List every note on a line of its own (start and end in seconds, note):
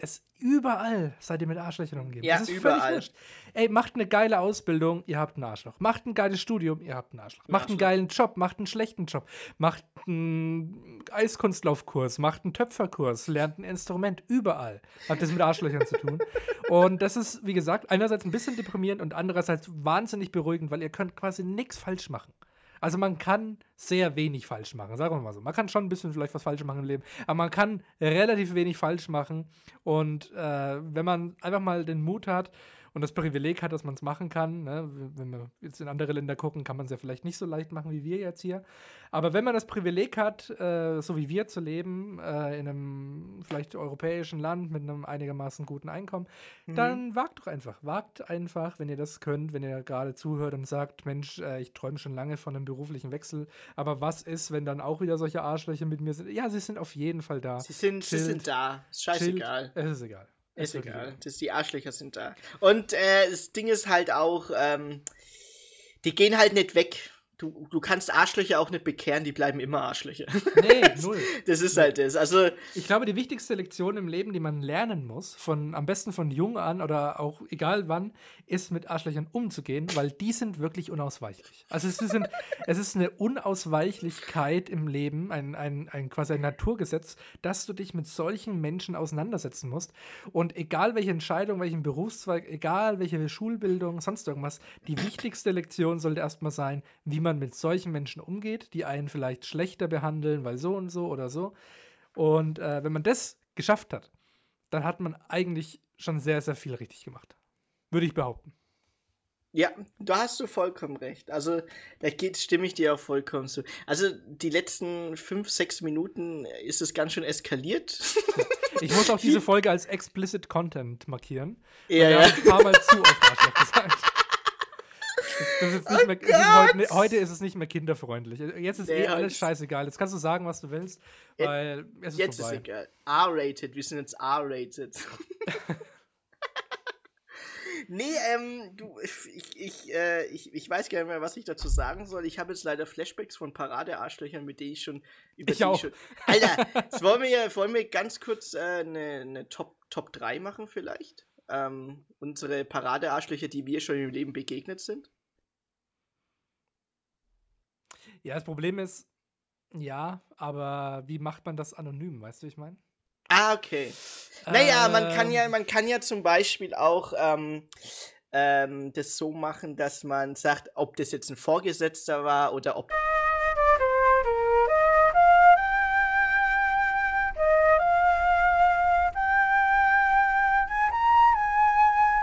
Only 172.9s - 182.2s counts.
172.90 173.55 D#5
173.55 173.78 D5
173.79 174.23 C5
174.24 174.67 A#4
174.67 175.12 D#5
175.13 175.56 F5
175.56 177.33 G5
177.36 177.78 D#5
177.78 179.12 F5
179.14 180.67 G5
180.67 180.90 G#5
180.90 181.34 A#5
181.34 182.22 G#5